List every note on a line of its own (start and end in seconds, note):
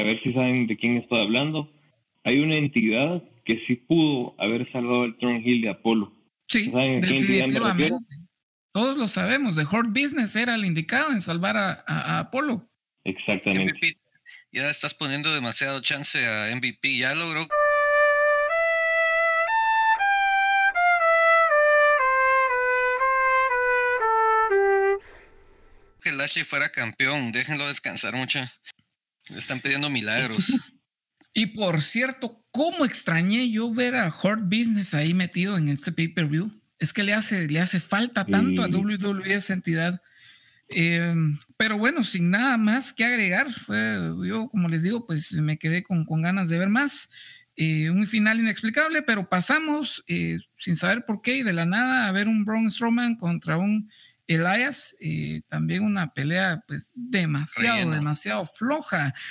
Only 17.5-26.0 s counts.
17.50 18.49 D5
18.49 19.47 E5
19.47 19.97 A5
19.98 20.73 G5
20.74 20.99 F5
20.99 21.49 E5
21.49 21.99 D5
21.99 22.48 C5
22.48 22.98 B4
22.99 23.49 C5
23.49 23.99 B4
24.00 24.50 A4
24.50 25.00 G4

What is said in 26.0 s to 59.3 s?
que Lashley fuera campeón. Déjenlo descansar mucho. Le están pidiendo milagros. Y por cierto, ¿cómo extrañé yo ver a Hurt Business ahí metido en este pay-per-view? Es que le hace, le hace falta tanto a WWE esa entidad. Eh, pero bueno, sin nada más que agregar, fue, yo como les digo, pues me quedé con, con ganas de ver más. Eh, un final inexplicable, pero pasamos eh, sin saber por qué y de la nada a ver un Braun Strowman contra un Elias, eh, también una pelea pues demasiado, demasiado floja.